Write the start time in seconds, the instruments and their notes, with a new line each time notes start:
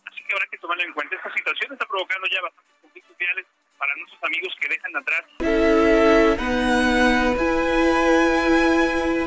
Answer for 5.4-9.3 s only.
5.40 cello C#4, viola E4, violin A4 E5
6.36 viola B3, cello D#4, violin B4 F#5
7.36 cello E4, viola E4, violin G#5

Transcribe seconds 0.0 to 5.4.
Así que habrá que tomarlo en cuenta. Esta situación está provocando ya bastantes conflictos viales para nuestros amigos que dejan atrás